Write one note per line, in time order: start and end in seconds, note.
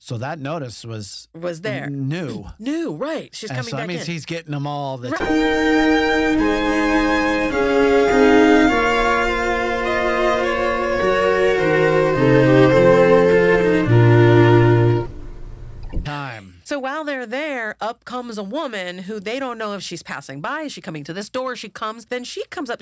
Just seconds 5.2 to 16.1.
5.20 7.49 D#4
5.20 6.38 D#4
5.20 6.37 A#4
5.20 6.35 G5
6.38 7.53 G#3
6.38 7.51 C5
6.38 7.51 G#5
7.49 8.07 C#4
7.49 8.11 C#4
7.49 8.66 G#4
7.49 9.82 F5
8.11 8.69 C4
8.11 8.69 D#4
8.68 10.99 A#3
8.68 10.99 F4
8.68 9.26 C#5
9.26 10.98 C5
9.84 10.42 D#5
10.43 11.57 C#5
10.98 11.57 F#3
10.98 12.13 F#4
10.98 12.13 A#4
11.57 12.15 D#3
11.57 13.88 C5
12.13 12.73 C3
12.13 12.71 D#4
12.13 12.45 A4
12.45 12.70 G4
12.70 13.85 F3
12.70 13.30 C4
12.70 13.86 A4
13.31 13.60 F4
13.61 13.84 D#4
13.84 15.01 A#2
13.84 15.00 D4
13.84 15.05 F4
13.84 15.05 A#4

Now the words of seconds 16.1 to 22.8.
time. So while they're there, up comes a woman who they don't know if she's passing by. Is she coming to this door? She comes. Then she comes up.